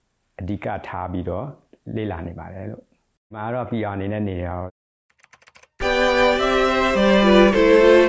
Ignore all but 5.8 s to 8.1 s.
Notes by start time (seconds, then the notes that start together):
5.80 B3 G4 D5 G5
6.38 C4 E5
6.68 C5
6.95 G3 D5
7.22 F4 B4
7.51 A3 E4 A4 C5
7.81 F4